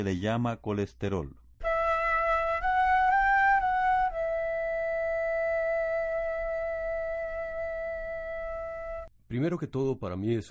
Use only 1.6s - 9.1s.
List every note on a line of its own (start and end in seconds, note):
1.63 2.61 E5
2.61 3.10 F#5
3.10 3.60 G5
3.60 4.09 F#5
4.09 9.08 E5